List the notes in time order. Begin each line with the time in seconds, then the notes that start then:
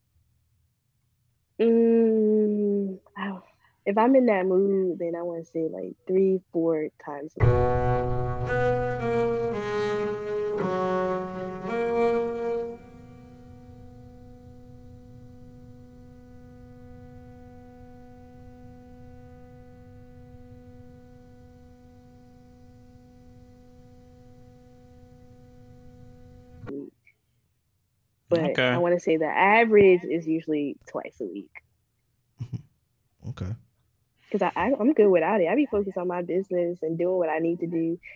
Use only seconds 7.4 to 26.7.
7.41 B2
8.47 B3
9.00 A#3
9.52 G#3
10.61 F#3
11.68 A#3
12.75 B3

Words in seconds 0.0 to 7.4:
Mm, I- if I'm in that mood, then I want to say like three, four times a